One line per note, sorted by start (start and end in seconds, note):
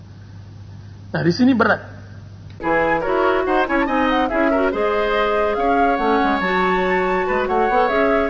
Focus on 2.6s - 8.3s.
2.60 3.05 E3
2.60 3.02 E4
2.60 3.00 G#4
2.60 3.01 G#5
3.00 3.47 E4
3.00 3.65 F#4
3.00 3.42 A#4
3.00 3.43 C#5
3.44 3.68 D#4
3.44 3.67 C5
3.44 3.65 F#5
3.66 3.87 C#4
3.66 3.86 E4
3.66 3.86 C#5
3.66 3.78 G#5
3.80 4.28 D#5
3.80 3.87 A5
3.86 4.30 C4
3.86 4.28 D#4
3.86 4.08 G#5
4.09 4.28 F#5
4.28 4.73 C#4
4.28 4.51 E4
4.28 4.50 G#4
4.28 4.70 E5
4.50 4.72 F#4
4.50 4.71 A#4
4.71 5.56 G#3
4.71 5.99 G#4
4.71 5.56 C5
4.71 5.54 D#5
5.54 5.98 C#4
5.54 7.26 C#5
5.54 5.96 F5
5.96 6.19 A3
5.96 6.41 C#4
5.96 6.38 F#5
6.23 6.40 G#3
6.40 7.24 F#3
6.40 7.70 F#4
6.40 7.45 A5
7.26 7.48 G#3
7.26 7.48 B4
7.46 7.69 A3
7.46 8.30 C#5
7.46 7.88 F#5
7.69 7.89 B3
7.69 7.88 A4
7.88 8.30 C#4
7.88 8.30 G#4
7.88 8.30 E5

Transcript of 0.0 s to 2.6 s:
Nah, di sini berat.